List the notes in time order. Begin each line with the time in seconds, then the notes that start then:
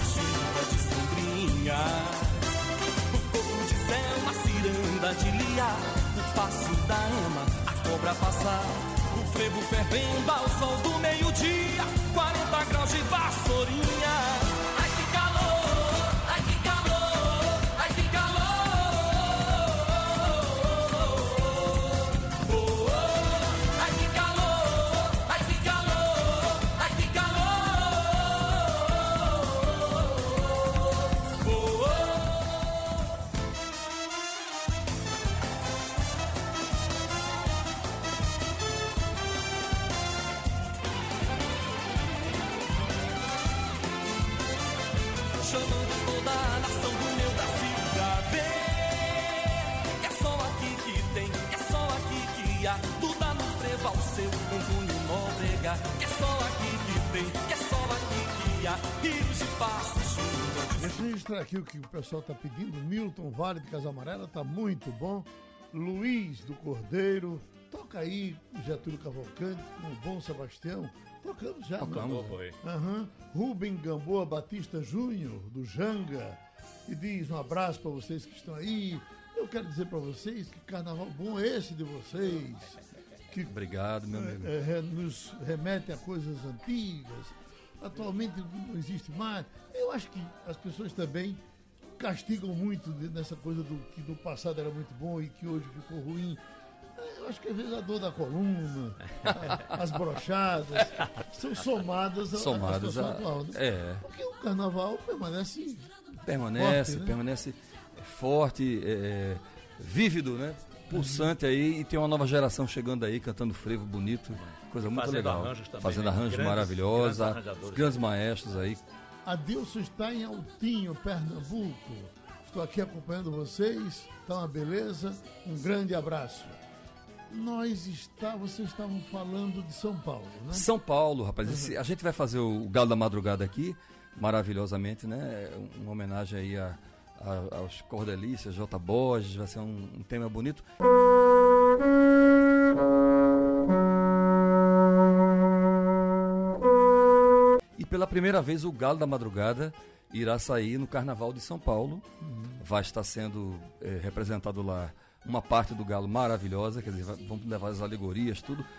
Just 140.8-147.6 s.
140.80 B3
141.77 C#4
142.74 C#3
143.66 F#3
146.61 B3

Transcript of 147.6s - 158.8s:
E pela primeira vez o Galo da Madrugada irá sair no Carnaval de São Paulo. Vai estar sendo eh, representado lá uma parte do Galo maravilhosa, quer dizer, vamos levar as alegorias, tudo.